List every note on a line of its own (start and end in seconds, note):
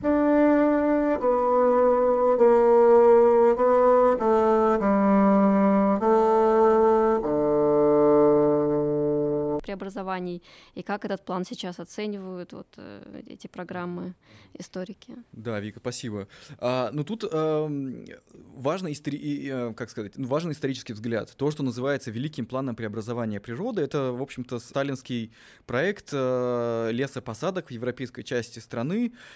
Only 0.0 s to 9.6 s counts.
0.02 1.19 D4
1.19 2.37 B3
2.37 3.56 A#3
3.56 4.16 B3
4.19 4.79 A3
4.79 5.99 G3
5.99 7.19 A3
7.22 9.59 D3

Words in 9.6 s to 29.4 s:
преобразований, и как этот план сейчас оценивают вот э, эти программы историки. Да, Вика, спасибо. А, ну тут э, важно, истори... Э, как сказать, ну, важен исторический взгляд. То, что называется великим планом преобразования природы, это, в общем-то, сталинский проект э, лесопосадок в европейской части страны,